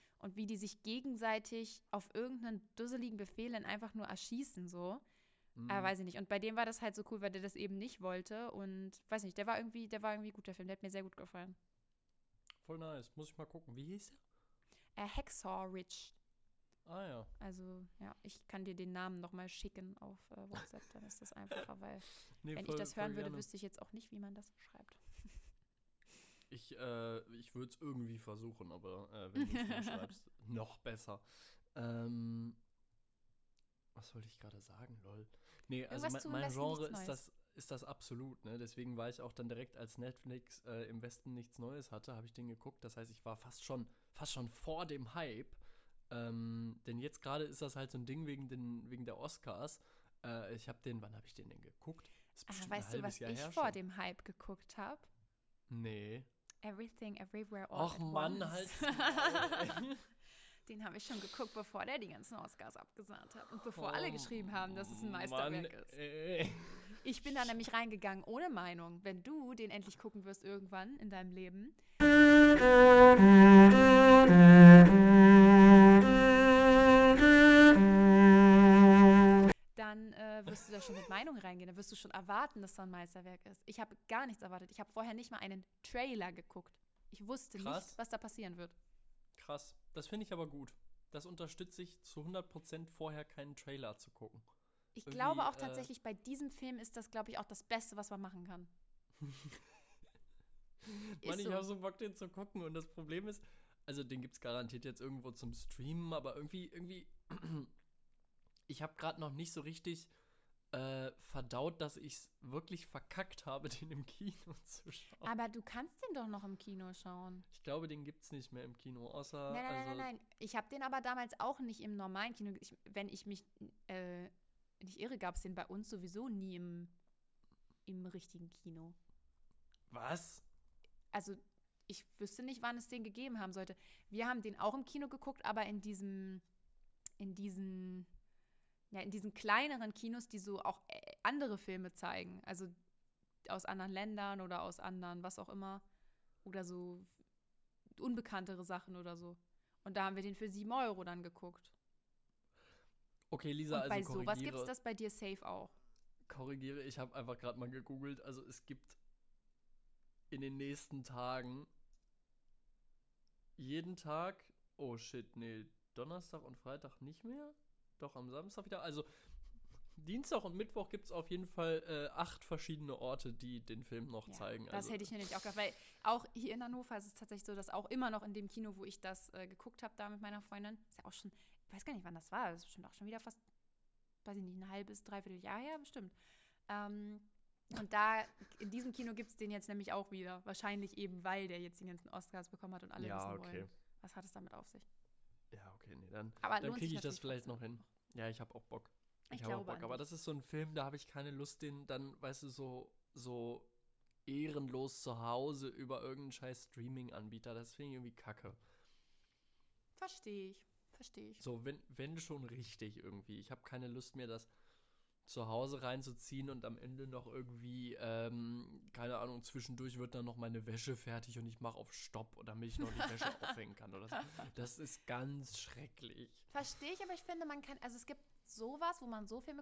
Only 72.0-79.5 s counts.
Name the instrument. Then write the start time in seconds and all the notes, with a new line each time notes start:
cello
72.00 D4
72.59 B3
73.17 G3
73.71 C4
74.28 F3
74.88 G3
76.02 C4
77.19 D4
77.75 G3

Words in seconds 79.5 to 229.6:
dann äh, wirst du da schon mit Meinung reingehen. Dann wirst du schon erwarten, dass es ein Meisterwerk ist. Ich habe gar nichts erwartet. Ich habe vorher nicht mal einen Trailer geguckt. Ich wusste Krass. nicht, was da passieren wird. Krass. Das finde ich aber gut. das unterstütze ich zu 100% vorher keinen Trailer zu gucken. Ich glaube auch äh, tatsächlich, bei diesem Film ist das, glaube ich, auch das Beste, was man machen kann. Mann, ich so. habe so Bock, den zu gucken. Und das Problem ist, also den gibt es garantiert jetzt irgendwo zum Streamen, aber irgendwie, irgendwie, ich habe gerade noch nicht so richtig äh, verdaut, dass ich es wirklich verkackt habe, den im Kino zu schauen. Aber du kannst den doch noch im Kino schauen. Ich glaube, den gibt es nicht mehr im Kino, außer. Nein, nein, also, nein, nein, nein. Ich habe den aber damals auch nicht im normalen Kino. Ich, wenn ich mich äh, nicht irre, gab es den bei uns sowieso nie im, im richtigen Kino. Was? Also ich wüsste nicht, wann es den gegeben haben sollte. Wir haben den auch im Kino geguckt, aber in diesem, in diesen, ja, in diesen kleineren Kinos, die so auch äh, andere Filme zeigen. Also aus anderen Ländern oder aus anderen, was auch immer. Oder so unbekanntere Sachen oder so. Und da haben wir den für 7 Euro dann geguckt. Okay, Lisa, Und bei also sowas korrigiere, gibt es das bei dir safe auch. korrigiere, ich habe einfach gerade mal gegoogelt. Also es gibt in den nächsten Tagen jeden Tag, oh shit, nee, Donnerstag und Freitag nicht mehr? Doch am Samstag wieder. Also Dienstag und Mittwoch gibt es auf jeden Fall äh, acht verschiedene Orte, die den Film noch Ja, zeigen. das also, hätte ich mir nämlich auch gedacht, weil auch hier in Hannover ist es tatsächlich so, dass auch immer noch in dem Kino, wo ich das äh, geguckt habe, da mit meiner Freundin, ist ja auch schon, weiß gar nicht, wann das war, das ist bestimmt auch schon wieder fast, weiß ich nicht, ein halbes, dreiviertel Jahr her, bestimmt. Ähm, und da, in diesem Kino gibt es den jetzt nämlich auch wieder. Wahrscheinlich eben, weil der jetzt die ganzen Oscars bekommen hat und alle Ja, wissen okay. wollen. Was hat es damit auf sich? Ja, okay, nee, dann, Aber dann kriege ich das vielleicht noch hin. Ja, ich habe auch Bock. Ich Ich, habe auch Bock. Aber das ist so ein Film, da habe ich keine Lust, den dann, weißt du, so, so ehrenlos zu Hause über irgendeinen scheiß Streaming-Anbieter. Das finde ich irgendwie kacke. Verstehe ich. Verstehe ich. So, wenn, wenn schon richtig irgendwie. Ich habe keine Lust mehr, das zu Hause reinzuziehen und am Ende noch irgendwie, ähm, keine Ahnung, zwischendurch wird dann noch meine Wäsche fertig und ich mache auf Stopp, damit ich noch die Wäsche aufhängen kann oder so. Das ist ganz schrecklich. Verstehe ich, aber ich finde, man kann, also es gibt sowas, wo man so Filme